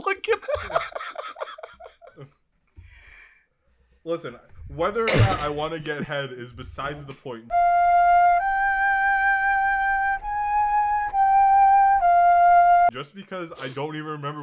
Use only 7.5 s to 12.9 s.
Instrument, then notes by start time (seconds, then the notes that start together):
flute
7.50 F5
8.39 G5
10.21 G#5
11.11 G5
12.01 F5